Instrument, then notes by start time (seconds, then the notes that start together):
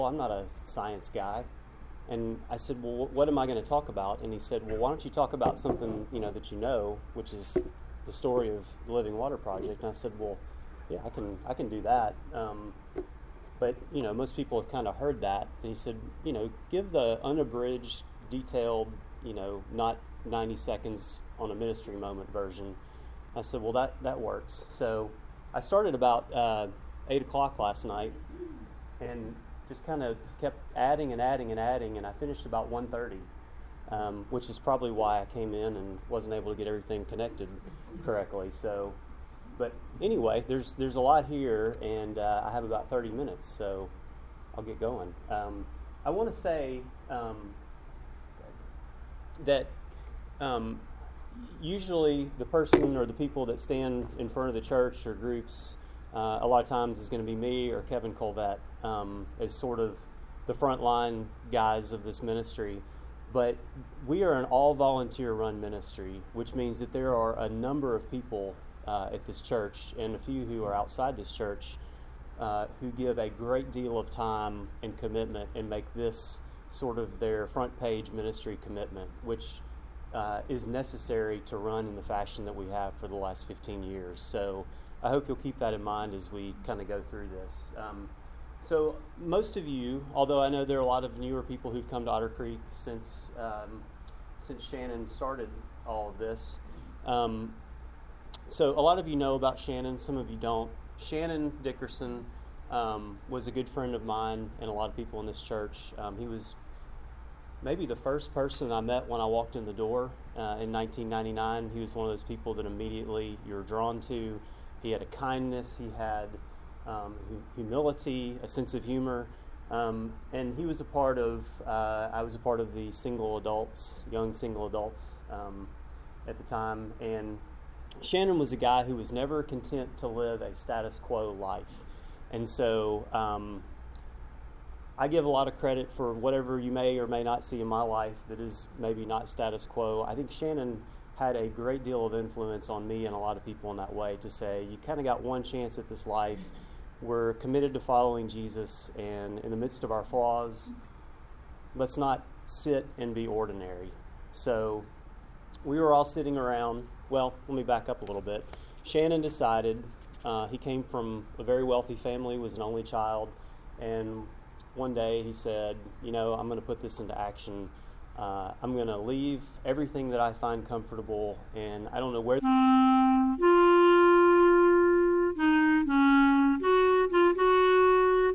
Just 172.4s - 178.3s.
clarinet
172.40 C4
173.38 F4
175.35 D#4
175.85 C#4
176.59 F#4
177.09 F4
177.35 F#4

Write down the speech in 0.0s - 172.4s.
I'm not a science guy. And I said, Well, what am I going to talk about? And he said, Well, why don't you talk about something you know that you know, which is the story of the Living Water Project? And I said, Well, yeah, I can I can do that. Um, but you know, most people have kind of heard that. And he said, you know, give the unabridged, detailed, you know, not 90 seconds on a ministry moment version. I said, well, that that works. So I started about uh, eight o'clock last night, and just kind of kept adding and adding and adding, and I finished about 1:30, um, which is probably why I came in and wasn't able to get everything connected correctly. So, but anyway, there's there's a lot here, and uh, I have about 30 minutes, so I'll get going. Um, I want to say um, that um, usually the person or the people that stand in front of the church or groups uh, a lot of times is going to be me or Kevin Colvette um, as sort of the frontline guys of this ministry. But we are an all volunteer run ministry, which means that there are a number of people uh, at this church and a few who are outside this church uh, who give a great deal of time and commitment and make this sort of their front page ministry commitment, which uh, is necessary to run in the fashion that we have for the last 15 years. So I hope you'll keep that in mind as we kind of go through this. Um, so most of you, although I know there are a lot of newer people who've come to Otter Creek since um, since Shannon started all of this. Um, so a lot of you know about Shannon, some of you don't. Shannon Dickerson um, was a good friend of mine and a lot of people in this church. Um, he was maybe the first person I met when I walked in the door uh, in 1999. He was one of those people that immediately you're drawn to. He had a kindness, he had um, humility, a sense of humor, um, and he was a part of. Uh, I was a part of the single adults, young single adults um, at the time, and Shannon was a guy who was never content to live a status quo life, and so. Um, I give a lot of credit for whatever you may or may not see in my life that is maybe not status quo. I think Shannon had a great deal of influence on me and a lot of people in that way to say, you kind of got one chance at this life. We're committed to following Jesus, and in the midst of our flaws, let's not sit and be ordinary. So we were all sitting around. Well, let me back up a little bit. Shannon decided, uh, he came from a very wealthy family, was an only child, and one day he said, You know, I'm going to put this into action uh, I'm going to leave everything that I find comfortable, and I don't know where